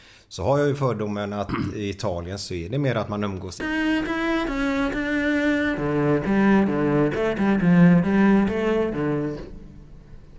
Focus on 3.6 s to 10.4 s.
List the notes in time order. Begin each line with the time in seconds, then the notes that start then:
3.60 D#4
4.06 E4
4.47 C#4
4.93 D4
5.77 D3
6.25 G3
6.67 D3
7.14 A3
7.37 G3
7.61 F3
8.03 G3
8.48 A3
8.92 D3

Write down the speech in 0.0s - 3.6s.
Så har jag ju fördomen att i Italien så är det mer att man umgås